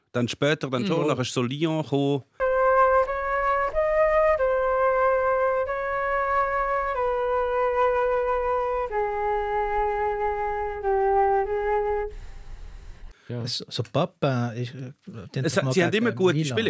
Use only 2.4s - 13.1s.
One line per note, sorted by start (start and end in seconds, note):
2.40 3.05 C5
3.06 3.70 C#5
3.73 4.37 D#5
4.38 5.66 C5
5.66 6.94 C#5
6.94 8.88 B4
8.90 10.82 G#4
10.82 11.45 G4
11.45 12.09 G#4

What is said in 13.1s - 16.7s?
Ja. So Papa ist, äh, es, sie haben immer gute Spiele.